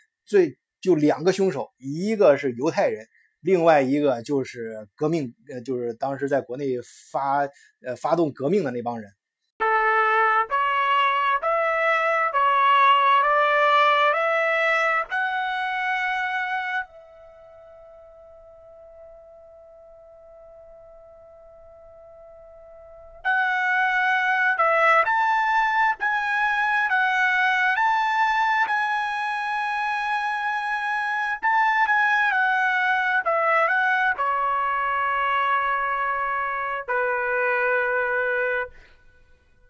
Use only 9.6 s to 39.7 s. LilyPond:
\new Staff \with { instrumentName = "trumpet" } { \time 4/4 \tempo 4 = 66 a'4 cis''4 e''4 cis''4 | d''4 e''4 fis''2 | e''1~ | e''2. fis''4~ |
fis''8 e''8 a''4 gis''4 fis''4 | a''4 gis''2. | a''8 gis''8 fis''4 e''8 fis''8 cis''4~ | cis''2 b'2 | }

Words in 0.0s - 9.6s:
最。就两个凶手，一个是犹太人，另外一个就是革命，呃，就是当时在国内发呃发动革命的那帮人。